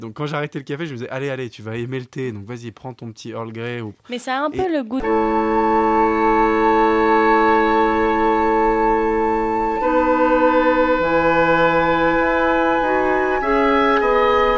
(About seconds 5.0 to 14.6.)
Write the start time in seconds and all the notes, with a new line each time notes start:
5.00 A3 E4 C#5 A5
9.80 B3 D#4 B4
10.99 E3 E4 G#5
12.18 E4
12.81 D#4 F#4
13.41 C#4 G#4 E5
14.00 B3 D#5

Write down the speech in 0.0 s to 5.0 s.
Donc quand j'arrêtais le café, je me disais allez allez, tu vas aimer le thé. Donc vas-y, prends ton petit Earl Grey ou Mais ça a un peu le goût